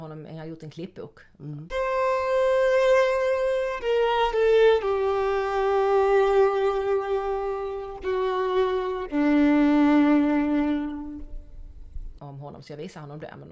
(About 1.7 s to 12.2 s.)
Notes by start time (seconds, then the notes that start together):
1.70 C5
3.81 A#4
4.33 A4
4.81 G4
8.03 F#4
9.08 D4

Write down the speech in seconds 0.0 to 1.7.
honom, jag hade gjort en klippbok Mm.